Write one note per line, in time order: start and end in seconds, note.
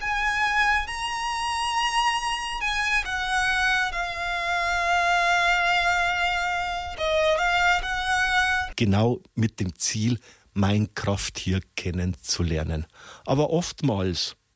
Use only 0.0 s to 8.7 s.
0.00 0.87 G#5
0.87 2.60 A#5
2.60 3.04 G#5
3.05 3.92 F#5
3.92 6.96 F5
6.98 7.38 D#5
7.38 7.81 F5
7.82 8.69 F#5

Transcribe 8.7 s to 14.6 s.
genau mit dem Ziel, mein Krafttier kennenzulernen. Aber oftmals